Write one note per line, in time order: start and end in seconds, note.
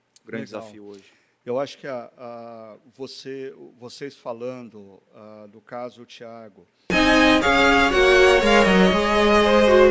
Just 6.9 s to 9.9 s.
6.90 7.42 C4
6.90 7.40 D#4
6.90 7.41 D#5
6.90 7.40 G#5
7.40 7.92 C#4
7.40 7.90 G#4
7.40 9.41 C#5
7.40 7.91 F5
7.90 8.42 A#3
7.90 8.40 F#4
7.90 8.41 F#5
8.40 8.66 G#3
8.40 8.90 A#4
8.40 8.64 F5
8.64 8.91 F#3
8.64 9.89 D#5
8.91 9.91 G#3
8.91 9.67 G#4
9.43 9.91 C5
9.67 9.91 F#4